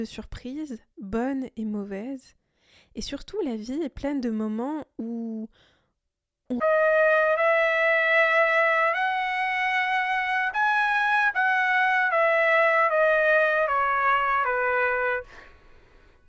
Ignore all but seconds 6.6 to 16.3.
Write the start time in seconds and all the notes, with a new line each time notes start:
6.60 D#5
7.36 E5
8.94 F#5
10.53 G#5
11.34 F#5
12.11 E5
12.89 D#5
13.67 C#5
14.44 B4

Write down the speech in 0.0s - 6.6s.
surprises, bonnes et mauvaises. Et surtout, la vie est pleine de moments où on